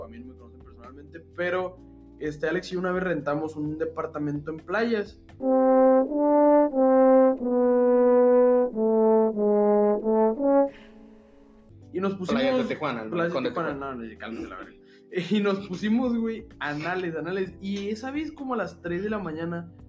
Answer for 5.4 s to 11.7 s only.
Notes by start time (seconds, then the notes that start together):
5.40 C4
6.08 D4
6.70 C4
7.40 B3
8.72 A3
9.33 G#3
10.02 A3
10.37 C#4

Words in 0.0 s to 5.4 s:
o a mí no me conocen personalmente, pero este Alex y yo una vez rentamos un departamento en playas